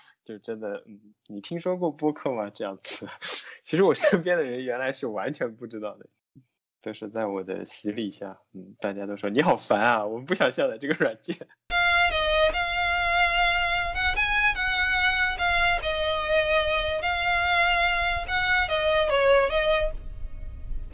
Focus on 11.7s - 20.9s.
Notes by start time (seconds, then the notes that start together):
11.70 F5
12.11 D#5
12.53 F5
13.94 F#5
14.15 G#5
14.55 F#5
15.38 F5
15.82 D#5
17.02 F5
18.28 F#5
18.68 D#5
19.09 C#5
19.50 D#5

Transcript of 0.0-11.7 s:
就真的，嗯，你听说过播客吗？这样子，其实我身边的人原来是完全不知道的。都是在我的洗礼下，嗯，大家都说你好烦啊，我们不想下载这个软件。